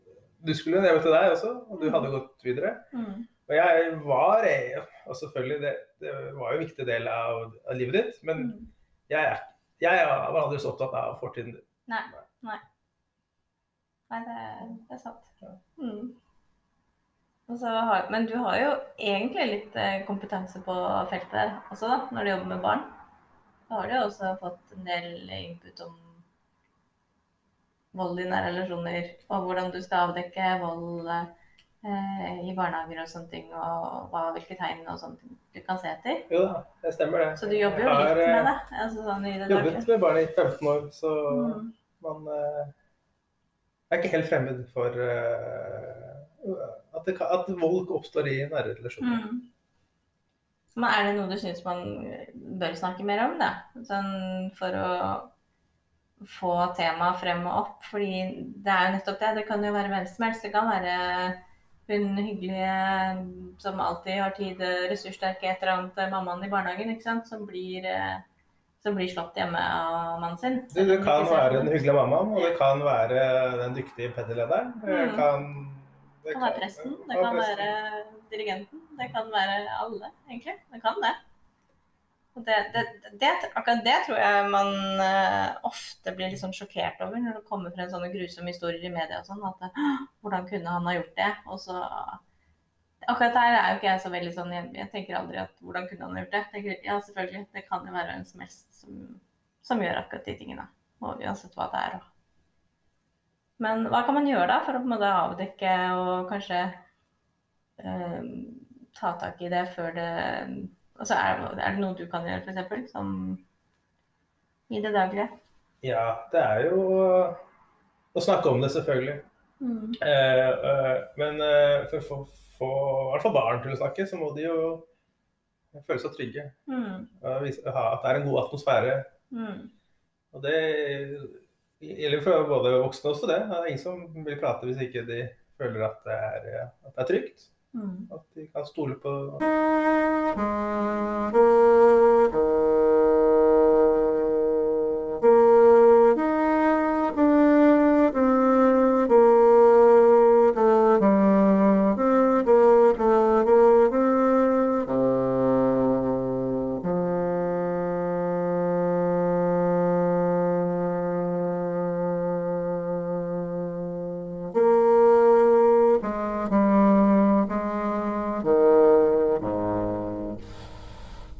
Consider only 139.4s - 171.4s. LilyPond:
\new Staff \with { instrumentName = "bassoon" } { \time 4/4 \tempo 4 = 62 dis'4 gis4 ais4 dis4~ | dis2 ais4 dis'4 | d'4 c'4 ais4. a8 | g4 c'8 ais8 a8 ais8 c'4 |
c2 f2~ | f1~ | f2 ais4. gis8 | g4 gis4 dis4 gis,4 | }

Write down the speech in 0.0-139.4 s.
Du skulle leve til deg også, og du hadde gått videre. Mm. Og jeg var eh, Og selvfølgelig, det, det var jo en viktig del av, av livet ditt, men Mm. jeg, er- jeg var aldri så opptatt av fortiden. Nei. Nei. Nei, det, er- det er sant. Ja. Mm. Og så har, men du har jo egentlig litt eh, kompetanse på feltet også, da, når du jobber med barn. Da har du jo også fått en del input om vold i nære relasjoner, og hvordan du skal avdekke vold eh, i barnehager og sånne ting, og hva, hvilke tegn og sånne ting du kan se etter. Jo da, det stemmer det. Så du jobber jo litt eh, med det. Altså sånn i det jobbet dagen. med barn i 15 år, så Mm. man eh, er ikke helt fremmed for eh, at, det at vold oppstår i nære relasjoner. Mm. Men er det noe du syns man bør snakke mer om, da? Sånn for å få temaet frem og opp. Fordi det er jo nettopp det. Det kan jo være hvem som helst. Det kan være hun hyggelige som alltid har tid, ressurssterke et eller annet, mammaen i barnehagen, ikke sant, som blir, eh, som blir slått hjemme av mannen sin. Du, det kan være den hyggelige mammaen, og det kan være den dyktige peddelederen. Det Mm. kan, Det kan være presten, det kan være dirigenten, det kan være alle, egentlig. Det kan det. Det, akkurat det tror jeg man eh, ofte blir litt sånn sjokkert over når det kommer frem sånne grusomme historier i media og sånn. At hvordan kunne han ha gjort det? Og så Akkurat der er jo ikke jeg så veldig sånn Jeg, jeg tenker aldri at hvordan kunne han ha gjort det? Tenker, ja, selvfølgelig. Det kan jo være hvem som helst som, som gjør akkurat de tingene. Og uansett hva det er. Og. Men hva kan man gjøre da for å på en måte avdekke og kanskje eh, ta tak i det før det Altså er, er det noe du kan gjøre, f.eks., sånn i det daglige? Ja, det er jo å snakke om det, selvfølgelig. Mm. Eh, eh, men eh, for å få, i hvert fall barn til å snakke, så må de jo føle seg trygge. Mm. Og vise, at det er en god atmosfære. Mm. Og det gjelder for både voksne og også det. Det er ingen som vil prate hvis ikke de føler at det er, at det er trygt. Mm. At de kan stole på